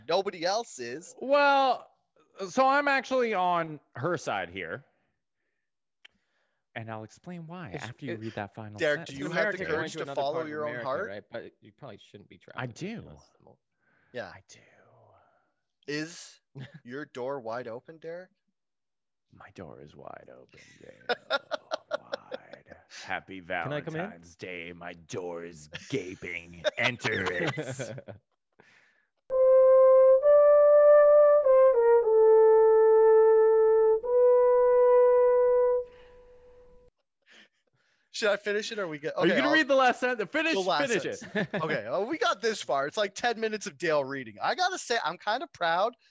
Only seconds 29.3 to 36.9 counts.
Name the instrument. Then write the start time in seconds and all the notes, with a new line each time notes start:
horn
29.30 C5
30.22 D5
31.43 C5
31.74 A#4
32.03 A4
34.03 B4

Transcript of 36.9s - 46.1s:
Should I finish it or we get? Okay, Are you gonna I'll, read the last sentence? Finish, finish sentence. it. okay, well, we got this far. It's like ten minutes of Dale reading. I gotta say, I'm kind of proud